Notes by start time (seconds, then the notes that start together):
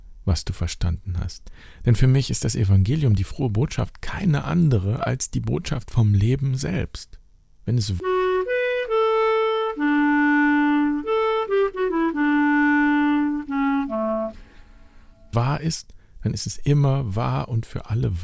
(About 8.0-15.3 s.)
8.00 F#4
8.45 B4
8.88 A4
9.76 D4
11.04 A4
11.48 G4
11.74 F#4
11.90 E4
12.13 D4
13.46 C#4
13.87 A3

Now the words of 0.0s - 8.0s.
was du verstanden hast. Denn für mich ist das Evangelium, die frohe Botschaft, keine andere als die Botschaft vom Leben selbst. Wenn es